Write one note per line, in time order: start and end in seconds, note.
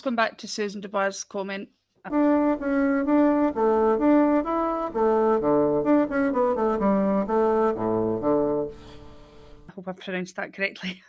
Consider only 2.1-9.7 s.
2.10 2.57 D4
2.59 3.05 C#4
3.05 3.52 D4
3.54 3.97 A3
3.97 4.44 D4
4.44 4.91 E4
4.93 5.40 A3
5.40 5.83 D3
5.83 6.06 D4
6.09 6.32 C#4
6.32 6.55 B3
6.55 6.78 A3
6.79 7.26 G3
7.26 7.73 A3
7.74 8.20 A2
8.20 8.67 D3